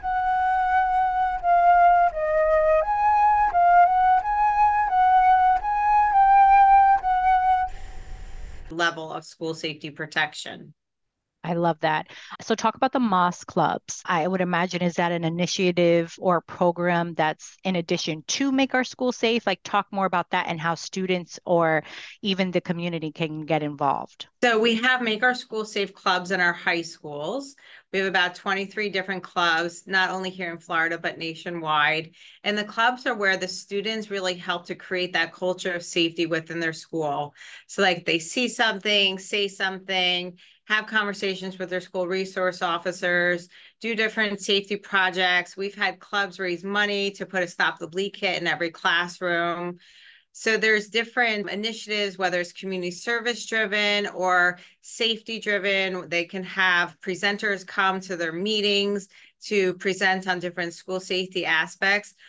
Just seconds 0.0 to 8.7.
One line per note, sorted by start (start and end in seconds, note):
0.00 1.40 F#5
1.40 2.10 F5
2.11 2.81 D#5
2.81 3.51 G#5
3.52 3.85 F5
3.85 4.20 F#5
4.22 4.88 G#5
4.88 5.58 F#5
5.61 6.12 G#5
6.12 6.99 G5
7.00 7.70 F#5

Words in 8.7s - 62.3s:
level of school safety protection I love that. So, talk about the Moss clubs. I would imagine is that an initiative or a program that's in addition to Make Our School Safe? Like, talk more about that and how students or even the community can get involved. So, we have Make Our School Safe clubs in our high schools. We have about 23 different clubs, not only here in Florida, but nationwide. And the clubs are where the students really help to create that culture of safety within their school. So, like, they see something, say something have conversations with their school resource officers, do different safety projects. We've had clubs raise money to put a stop the bleed kit in every classroom. So there's different initiatives, whether it's community service driven or safety driven. They can have presenters come to their meetings to present on different school safety aspects.